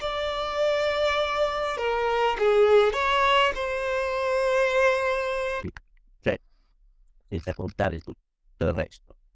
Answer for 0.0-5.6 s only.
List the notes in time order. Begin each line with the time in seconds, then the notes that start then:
0.00 D5
1.77 A#4
2.38 G#4
2.92 C#5
3.54 C5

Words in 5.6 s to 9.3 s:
cioè senza contare tutto il resto,